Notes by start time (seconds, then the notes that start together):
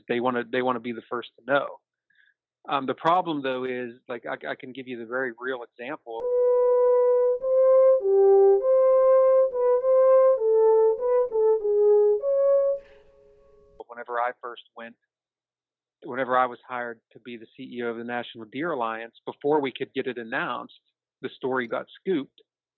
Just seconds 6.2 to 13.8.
6.20 B4
7.41 C5
8.00 G4
8.60 C5
9.51 B4
9.81 C5
10.37 A4
10.98 B4
11.31 A4
11.60 G#4
12.20 C#5